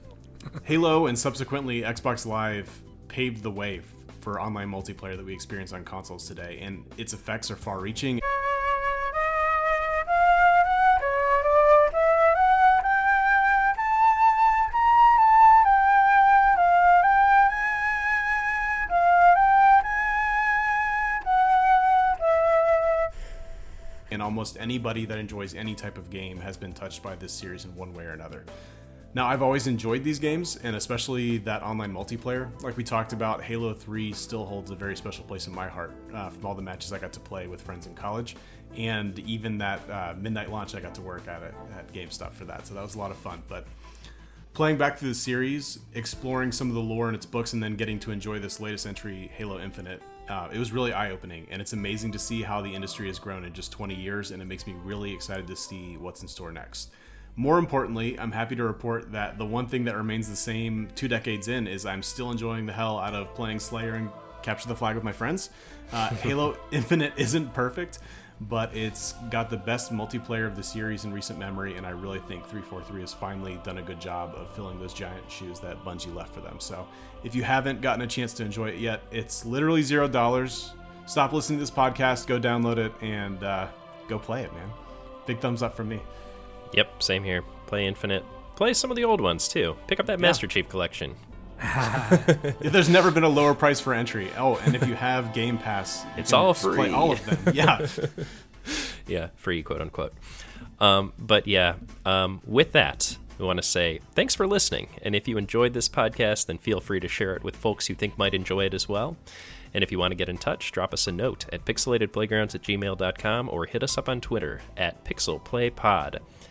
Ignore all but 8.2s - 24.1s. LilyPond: \new Staff \with { instrumentName = "flute" } { \time 4/4 \tempo 4 = 129 cis''2 dis''2 | f''4~ f''16 fis''8. cis''4 d''4 | e''4 fis''4 g''2 | a''2 ais''4 a''4 |
g''2 f''4 g''4 | gis''2. f''4 | g''4 gis''2. | fis''2 e''2 | }